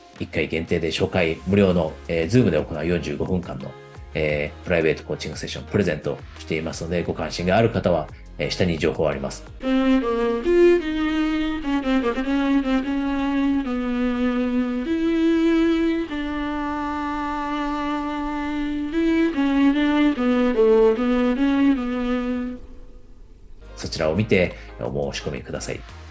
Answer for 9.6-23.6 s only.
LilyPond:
\new Staff \with { instrumentName = "viola" } { \time 4/4 \tempo 4 = 148 c'4 ais4 f'4 dis'4~ | dis'4 cis'8 c'8 ais16 c'16 cis'4 c'8 | cis'2 b2~ | b4 e'2. |
d'1~ | d'2. e'4 | cis'4 d'4 b4 a4 | b4 cis'4 b2 | }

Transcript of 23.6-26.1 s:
そちらを見てお申し込みください。